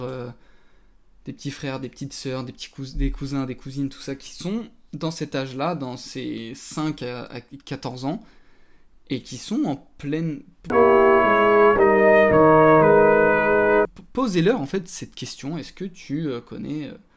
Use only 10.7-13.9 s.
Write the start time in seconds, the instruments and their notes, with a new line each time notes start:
10.70 tuba A#3, trombone E4, horn G4, trumpet C#5
11.24 tuba G#3, horn G#4
11.75 tuba G3, trombone D#4, horn A#4, trumpet D#5
12.30 tuba D#3, trumpet C#5
12.80 tuba G#3, trumpet B4
13.36 horn G#4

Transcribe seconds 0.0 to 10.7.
Euh, des petits frères, des petites sœurs, des, petits des cousins, des cousines, tout ça, qui sont dans cet âge-là, dans ces 5 à 14 ans, et qui sont en pleine...